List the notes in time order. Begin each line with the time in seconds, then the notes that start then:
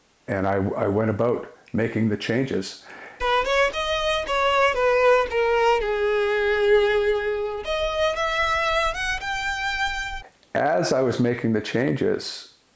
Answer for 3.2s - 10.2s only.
3.20 B4
3.44 C#5
3.73 D#5
4.27 C#5
4.74 B4
5.30 A#4
5.81 G#4
7.64 D#5
8.16 E5
8.94 F#5
9.20 G5